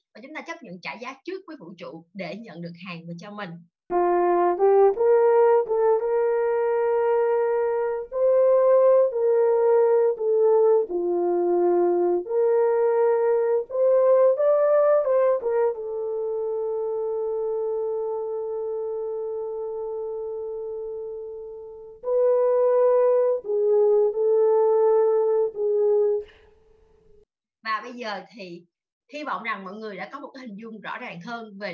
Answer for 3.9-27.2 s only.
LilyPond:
\new Staff \with { instrumentName = "horn" } { \time 4/4 \tempo 4 = 86 f'4 g'8 ais'4 a'8 ais'4~ | ais'2 c''4. ais'8~ | ais'4 a'4 f'2 | ais'2 c''4 d''4 |
c''8 ais'8 a'2.~ | a'1~ | a'2 b'2 | gis'4 a'2 gis'4 | }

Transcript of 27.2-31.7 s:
Và bây giờ thì hy vọng rằng mọi người đã có một cái hình dung rõ ràng hơn về